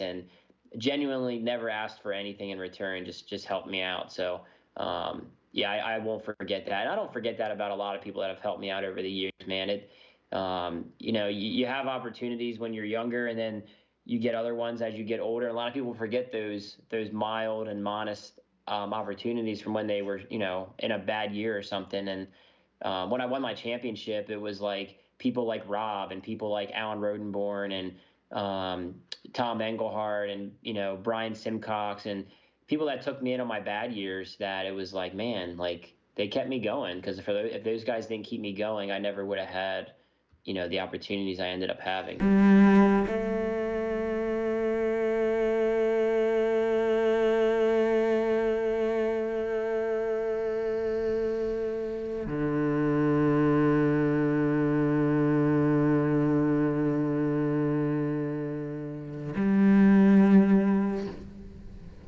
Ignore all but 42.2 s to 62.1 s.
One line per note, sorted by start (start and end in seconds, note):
42.20 43.06 G3
43.07 52.26 A3
52.26 59.33 D3
59.35 61.06 G3